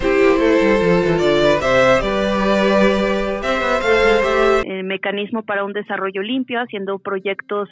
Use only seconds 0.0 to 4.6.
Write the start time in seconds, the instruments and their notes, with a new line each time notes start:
0.00 cello C4, viola E4, violin G4 C5
0.22 cello A#3
0.36 cello A3, violin A4
0.60 cello G3
0.78 cello F3, viola F4
1.04 cello E3
1.18 cello D3, violin D5
1.43 violin B4
1.60 cello C3, viola G4, violin C5 E5
2.00 cello G3, violin B4 D5
3.41 cello C4, violin C5 E5
3.61 cello B3
3.81 cello A3, viola A4, violin F5
4.02 cello G#3
4.22 cello A3, viola G4, violin E5